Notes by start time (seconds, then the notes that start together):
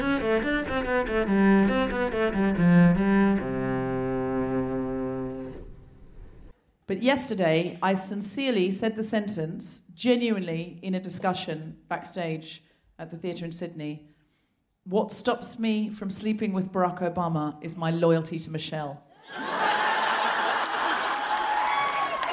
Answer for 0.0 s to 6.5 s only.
0.00 C#4
0.21 A3
0.42 D4
0.68 C4
0.85 B3
1.07 A3
1.27 G3
1.68 C4
1.90 B3
2.12 A3
2.33 G3
2.57 F3
2.95 G3
3.40 C3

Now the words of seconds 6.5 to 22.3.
but yesterday I sincerely said the sentence, genuinely in a discussion backstage at the theatre in Sydney. What stops me from sleeping with Barack Obama is my loyalty to Michelle.